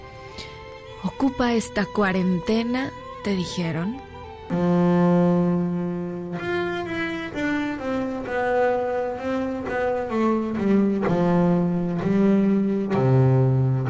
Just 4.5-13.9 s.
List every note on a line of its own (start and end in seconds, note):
4.50 6.37 F3
6.39 6.85 F4
6.85 7.32 E4
7.34 7.79 D4
7.79 8.25 C4
8.26 9.18 B3
9.18 9.65 C4
9.68 10.10 B3
10.10 10.56 A3
10.57 11.04 G3
11.07 12.00 F3
12.02 12.94 G3
12.94 13.87 C3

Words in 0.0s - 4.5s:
Ocupa esta cuarentena, te dijeron,